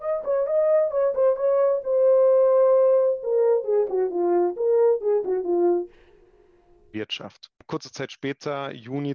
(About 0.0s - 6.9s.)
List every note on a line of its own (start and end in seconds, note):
0.00 0.23 D#5
0.24 0.46 C#5
0.46 0.90 D#5
0.90 1.13 C#5
1.14 1.36 C5
1.36 1.81 C#5
1.84 3.20 C5
3.23 3.64 A#4
3.64 3.86 G#4
3.89 4.10 F#4
4.10 4.55 F4
4.56 5.00 A#4
5.00 5.23 G#4
5.24 5.43 F#4
5.43 5.89 F4